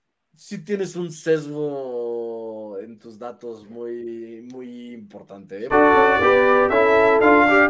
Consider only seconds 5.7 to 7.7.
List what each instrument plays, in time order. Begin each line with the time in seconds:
5.70 tuba D4, trombone F#4, horn A4, trumpet D5
5.94 tuba C#4
6.20 tuba B3, trombone G4, horn B4
6.69 tuba C#4, trombone E4, horn A4, trumpet E5
7.20 tuba D4, trombone F4, trumpet F5
7.47 trombone G4, horn D5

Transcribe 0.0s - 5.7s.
Sí tienes un sesgo en tus datos muy, muy importante, ¿eh?